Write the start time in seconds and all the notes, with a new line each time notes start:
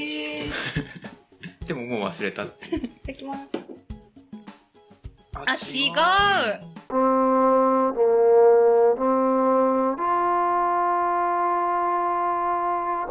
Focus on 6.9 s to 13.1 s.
6.90 C4
7.93 A#3
8.95 C4
9.97 F4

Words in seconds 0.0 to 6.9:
へえ。いでももう忘れた。ただきます。ああ、違う。